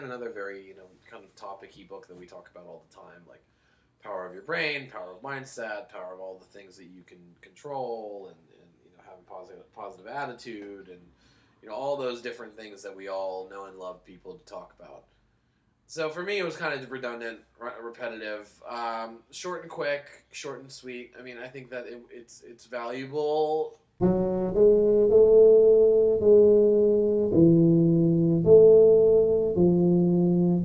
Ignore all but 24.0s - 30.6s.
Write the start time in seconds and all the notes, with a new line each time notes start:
24.00 F#3
24.54 G#3
25.10 A3
26.20 G#3
27.33 E3
28.44 A3
29.56 F3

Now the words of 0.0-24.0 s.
another very you know kind of topicy book that we talk about all the time, like power of your brain, power of mindset, power of all the things that you can control, and, and you know having positive positive attitude, and you know all those different things that we all know and love people to talk about. So for me, it was kind of redundant, re- repetitive, um, short and quick, short and sweet. I mean, I think that it, it's it's valuable